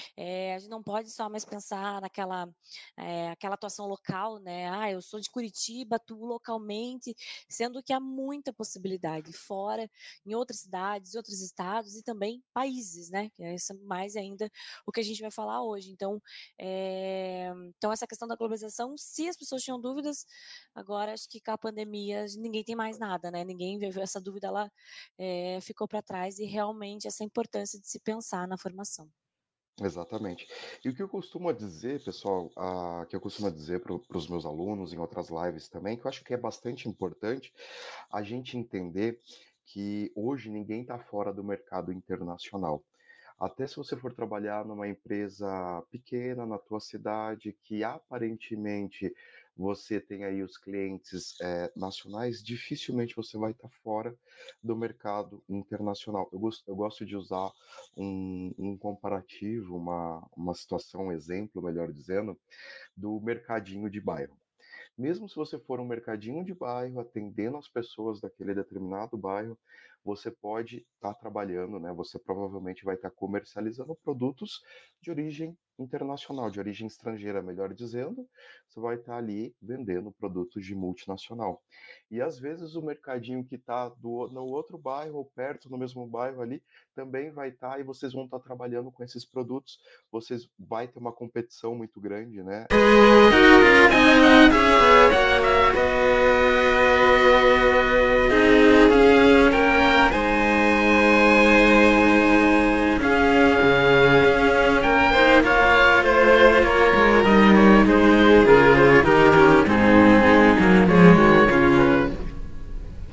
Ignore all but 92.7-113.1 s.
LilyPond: <<
  \new Staff \with { instrumentName = "oboe" } { \time 4/4 \tempo 4 = 99 dis''2 gis''8 fis''8 e''4 | fis''8 e''8 dis''2.~ | dis''2~ dis''16 f''4 g''8.~ | g''16 gis''2.~ gis''8.~ |
gis''4 f''2. | g''4 f''4 c''4 cis''4 | dis''8 cis''8 c''4 ais'8 c''16 cis''16 ais'4 | gis'2 cis''4. b'8 | }
  \new Staff \with { instrumentName = "violin" } { \time 4/4 b'4 ais'4 dis''4 cis''4~ | cis''4 b'2.~ | b'4~ b'16 gis'2 ais'8.~ | ais'16 c''2.~ c''8.~ |
c''4 gis'2. | ais'8 c''8 cis''4 c''4 ais'4~ | ais'4 gis'2 g'4 | dis'2 gis'8 fis'8 f'4 | }
  \new Staff \with { instrumentName = "cello" } { \time 4/4 gis'4 fis'8 f'8 dis'4 gis'4 | fis'1~ | fis'4~ fis'16 dis'4 cis'4.~ cis'16~ | cis'16 dis'2.~ dis'8.~ |
dis'4 cis'2.~ | cis'8 dis'8 f'2. | dis'2 f'4 dis'8 cis'8 | c'4. ais8 gis4 cis'4 | }
  \new Staff \with { instrumentName = "cello" } { \time 4/4 gis4 dis'8 cis'8 c'4 cis'8 b8 | ais4 b2.~ | b4~ b16 c'4 cis'4 ais8.~ | ais16 gis2.~ gis8.~ |
gis4 cis'4 cis4 cis'4 | ais2 a4 ais8 gis8 | g4 gis4 cis4 dis4 | gis,4 gis8 fis8 f8 dis8 cis4 | }
>>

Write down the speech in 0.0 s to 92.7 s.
É, a gente não pode só mais pensar naquela é, aquela atuação local, né? Ah, eu sou de Curitiba, atuo localmente, sendo que há muita possibilidade fora, em outras cidades, outros estados e também países, né? Que é mais ainda o que a gente vai falar hoje. Então, é, então essa questão da globalização, se as pessoas tinham dúvidas, agora acho que com a pandemia ninguém tem mais nada, né? Ninguém essa dúvida, ela ficou ficou para trás e realmente essa importância de se pensar na formação. Exatamente. E o que eu costumo dizer, pessoal, uh, que eu costumo dizer para os meus alunos em outras lives também, que eu acho que é bastante importante a gente entender que hoje ninguém está fora do mercado internacional. Até se você for trabalhar numa empresa pequena na tua cidade, que aparentemente você tem aí os clientes é, nacionais, dificilmente você vai estar fora do mercado internacional. Eu gosto, eu gosto de usar um, um comparativo, uma, uma situação, um exemplo, melhor dizendo, do mercadinho de bairro. Mesmo se você for um mercadinho de bairro, atendendo as pessoas daquele determinado bairro, você pode estar tá trabalhando, né? Você provavelmente vai estar tá comercializando produtos de origem internacional, de origem estrangeira, melhor dizendo, você vai estar tá ali vendendo produtos de multinacional. E às vezes o mercadinho que está no outro bairro ou perto, no mesmo bairro ali, também vai estar tá, e vocês vão estar tá trabalhando com esses produtos. Vocês vai ter uma competição muito grande, né?